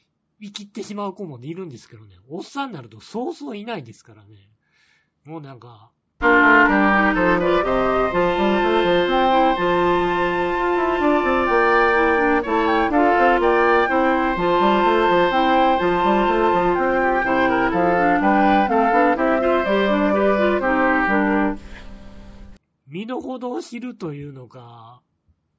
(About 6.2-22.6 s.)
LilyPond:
<<
  \new Staff \with { instrumentName = "flute" } { \time 4/4 \tempo 4 = 125 ais'2 c''8 d''8 dis''4 | a''2 g''4 a''4~ | a''2. g''4~ | g''4 a''8 g''8 f''4 g''4~ |
g''4 a''2 g''4 | a''2 g''2 | f''4 g''4 f''4 e''4 | d''2 c''4 ais'4 | }
  \new Staff \with { instrumentName = "oboe" } { \time 4/4 f'4 g'4 a'8 b'8 c''4~ | c''1~ | c''2 d''2~ | d''4 cis''4 a'4 d''4 |
c''1~ | c''2~ c''8 g'8 c''8 ais'8 | a'4 b'4 a'4 g'8 c''8~ | c''4 b'4 g'2 | }
  \new Staff \with { instrumentName = "clarinet" } { \time 4/4 d'4. dis'4 f'8 g'4 | f'2~ f'8 e'8 f'4~ | f'1 | e'8 d'8 e'4 f'2 |
e'4 f'2 e'4 | f'2. e'4~ | e'8 d'4. c'8 d'8 e'8 f'8 | g'8 d'8 g'8 f'8 dis'4 d'4 | }
  \new Staff \with { instrumentName = "bassoon" } { \time 4/4 ais8 a8 g4 f4 c4 | f8 g8 a8 f8 c'4 f4~ | f4 f'8 e'8 d'8 c'8 ais4~ | ais4 a4 d'8 c'8 ais4 |
c'4 f8 g8 a8 f8 c'4 | f8 g8 a8 f8 c'4 c4 | f4 g4 a8 b8 c'4 | g2 c'4 g4 | }
>>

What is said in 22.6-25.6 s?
身の程を知るというのが、